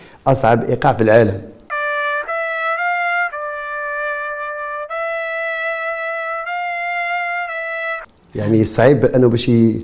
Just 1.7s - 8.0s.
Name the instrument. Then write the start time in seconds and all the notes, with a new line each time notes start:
trumpet
1.70 D5
2.27 E5
2.77 F5
3.31 D5
4.89 E5
6.45 F5
7.48 E5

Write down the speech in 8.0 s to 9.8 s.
يعني صعيب أنه باش